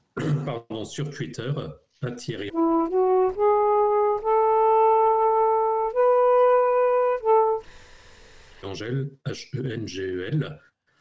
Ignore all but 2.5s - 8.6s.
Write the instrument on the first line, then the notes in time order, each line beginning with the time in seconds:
saxophone
2.50 E4
2.88 F#4
3.34 G#4
4.21 A4
5.92 B4
7.20 A4